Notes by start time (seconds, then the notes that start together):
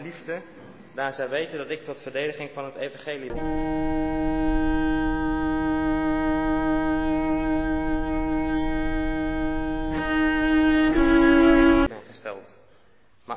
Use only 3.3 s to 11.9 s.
3.30 D#3 D#4 A#4 G5
9.97 D#4
10.93 C#4 E4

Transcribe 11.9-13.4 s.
ben gesteld. Maar